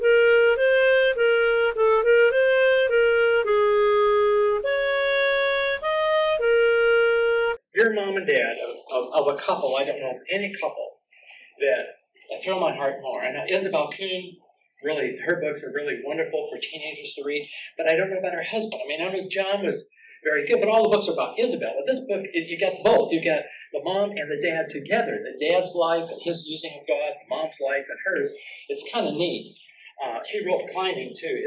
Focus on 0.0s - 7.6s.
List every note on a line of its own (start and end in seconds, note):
0.00 0.56 A#4
0.56 1.15 C5
1.15 1.73 A#4
1.75 2.03 A4
2.03 2.31 A#4
2.31 2.89 C5
2.89 3.44 A#4
3.44 4.60 G#4
4.63 5.80 C#5
5.81 6.39 D#5
6.39 7.55 A#4